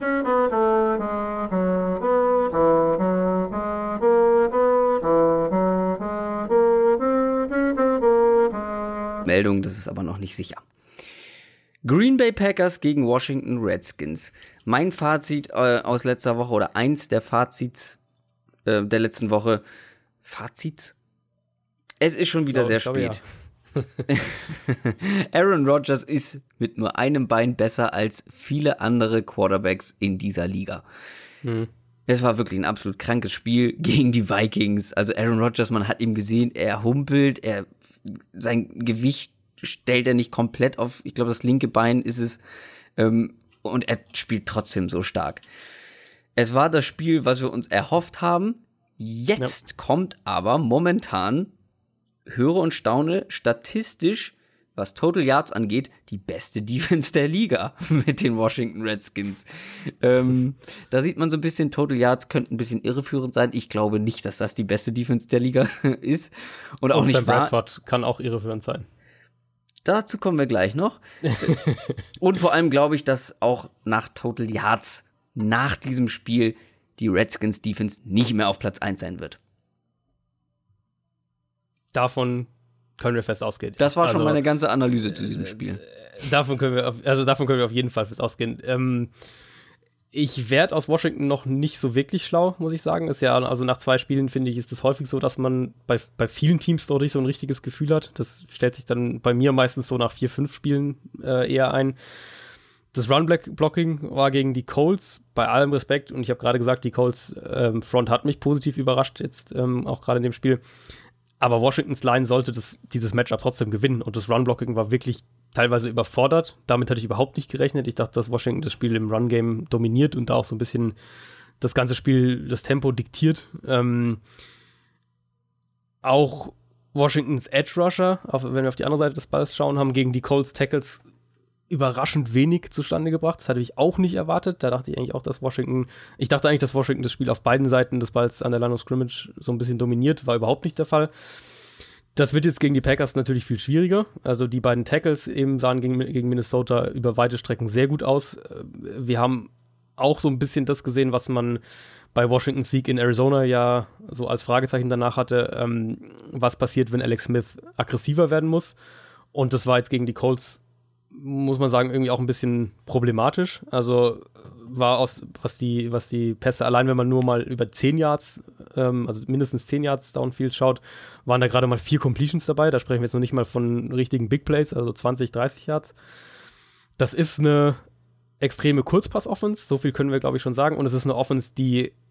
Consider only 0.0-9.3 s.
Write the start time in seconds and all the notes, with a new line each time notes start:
0.00 C#4
0.24 B3
0.50 A3
0.98 G#3
1.50 F#3
2.00 B3
2.51 E3
2.98 F#3
3.51 G#3
4.00 A#3
4.50 B3
5.01 E3
5.50 F#3
5.98 G#3
6.48 A#3
6.98 C4
7.49 C#4
7.75 C4
8.00 A#3
8.51 G#3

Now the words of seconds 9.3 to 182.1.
Meldung, das ist aber noch nicht sicher. Green Bay Packers gegen Washington Redskins. Mein Fazit äh, aus letzter Woche oder eins der Fazits äh, der letzten Woche. Fazit? Es ist schon wieder Ja, sehr spät. Aaron Rodgers ist mit nur einem Bein besser als viele andere Quarterbacks in dieser Liga. Es war wirklich ein absolut krankes Spiel gegen die Vikings. Also Aaron Rodgers, man hat ihm gesehen, er humpelt, er sein Gewicht stellt er nicht komplett auf, ich glaube, das linke Bein ist es, ähm, und er spielt trotzdem so stark. Es war das Spiel, was wir uns erhofft haben. Jetzt kommt aber momentan, höre und staune, statistisch, was Total Yards angeht, die beste Defense der Liga mit den Washington Redskins. ähm, da sieht man so ein bisschen, Total Yards könnten ein bisschen irreführend sein. Ich glaube nicht, dass das die beste Defense der Liga ist. Und auch Und nicht Sam. Bradford kann auch irreführend sein. Dazu kommen wir gleich noch. Und vor allem glaube ich, dass auch nach Total Yards nach diesem Spiel die Redskins Defense nicht mehr auf Platz 1 sein wird. Davon können wir fest ausgehen. Das war schon Also, meine ganze Analyse zu diesem Spiel. Davon können wir, auf, also davon können wir auf jeden Fall fest ausgehen. Ähm, ich werde aus Washington noch nicht so wirklich schlau, muss ich sagen. Ist ja, also nach zwei Spielen finde ich, ist es häufig so, dass man bei, bei vielen Teams dort nicht so ein richtiges Gefühl hat. Das stellt sich dann bei mir meistens so nach vier, fünf Spielen äh, eher ein. Das Run-Blocking war gegen die Colts, bei allem Respekt, und ich habe gerade gesagt, die Colts ähm, Front hat mich positiv überrascht, jetzt ähm, auch gerade in dem Spiel. Aber Washingtons Line sollte das, dieses Matchup trotzdem gewinnen. Und das Run-Blocking war wirklich teilweise überfordert. Damit hatte ich überhaupt nicht gerechnet. Ich dachte, dass Washington das Spiel im Run-Game dominiert und da auch so ein bisschen das ganze Spiel, das Tempo diktiert. Ähm, auch Washingtons Edge Rusher, wenn wir auf die andere Seite des Balls schauen, haben gegen die Colts Tackles überraschend wenig zustande gebracht. Das hatte ich auch nicht erwartet. Da dachte ich eigentlich auch, dass Washington, ich dachte eigentlich, dass Washington das Spiel auf beiden Seiten des Balls an der Line of Scrimmage so ein bisschen dominiert, war überhaupt nicht der Fall. Das wird jetzt gegen die Packers natürlich viel schwieriger. Also die beiden Tackles eben sahen gegen, gegen Minnesota über weite Strecken sehr gut aus. Äh, Wir haben auch so ein bisschen das gesehen, was man bei Washingtons Sieg in Arizona ja so als Fragezeichen danach hatte, ähm, was passiert, wenn Alex Smith aggressiver werden muss. Und das war jetzt gegen die Colts, muss man sagen, irgendwie auch ein bisschen problematisch. Also war aus, was die, was die Pässe, allein wenn man nur mal über 10 Yards, ähm, also mindestens 10 Yards Downfield schaut, waren da gerade mal vier Completions dabei. Da sprechen wir jetzt noch nicht mal von richtigen Big Plays, also 20, 30 Yards. Das ist eine extreme Kurzpass-Offense, so viel können wir, glaube ich, schon sagen. Und es ist eine Offense, die